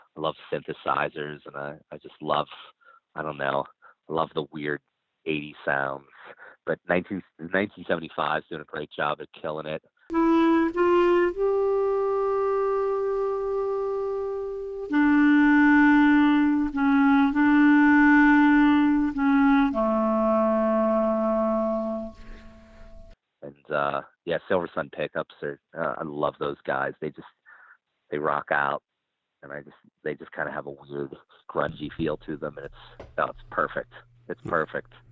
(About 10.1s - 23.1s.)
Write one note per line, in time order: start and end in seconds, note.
10.10 10.70 E4
10.74 11.32 F4
11.32 14.90 G4
14.90 16.70 D4
16.72 17.32 C#4
17.32 19.12 D4
19.13 19.72 C#4
19.72 22.12 A3